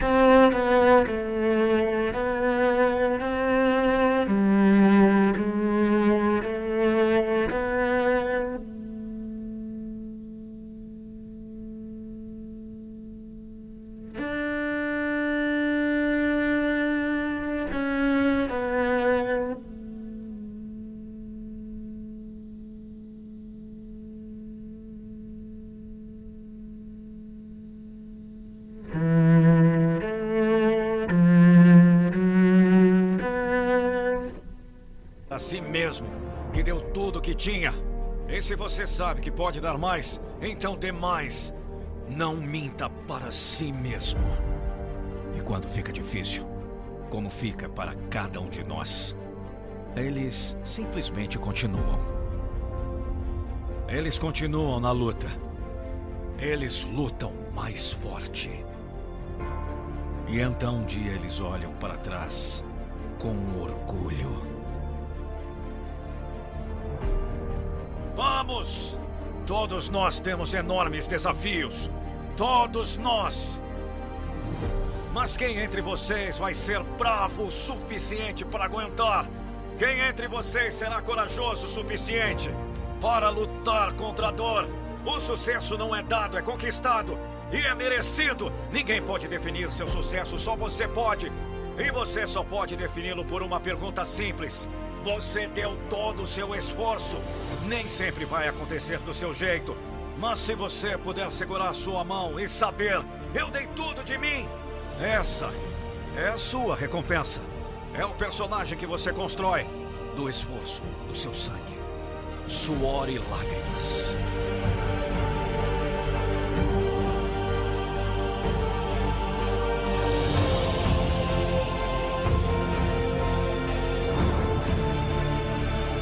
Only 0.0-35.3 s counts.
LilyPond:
\new Staff \with { instrumentName = "cello" } { \time 4/4 \tempo 4 = 56 c'8 b8 a4 b4 c'4 | g4 gis4 a4 b4 | a1~ | a4~ a16 d'2~ d'8.~ |
d'8 cis'8. b4 a4.~ a16~ | a1~ | a2. e4 | a4 f4 fis4 b4 | }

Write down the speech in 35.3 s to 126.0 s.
a si mesmo que deu tudo que tinha. E se você sabe que pode dar mais, então dê mais. Não minta para si mesmo. E quando fica difícil, como fica para cada um de nós, eles simplesmente continuam. Eles continuam na luta. Eles lutam mais forte. E então um dia eles olham para trás com orgulho. Vamos! Todos nós temos enormes desafios. Todos nós! Mas quem entre vocês vai ser bravo o suficiente para aguentar? Quem entre vocês será corajoso o suficiente para lutar contra a dor? O sucesso não é dado, é conquistado e é merecido. Ninguém pode definir seu sucesso, só você pode. E você só pode defini-lo por uma pergunta simples. Você deu todo o seu esforço. Nem sempre vai acontecer do seu jeito. Mas se você puder segurar sua mão e saber, eu dei tudo de mim, essa é a sua recompensa. É o personagem que você constrói do esforço, do seu sangue, suor e lágrimas.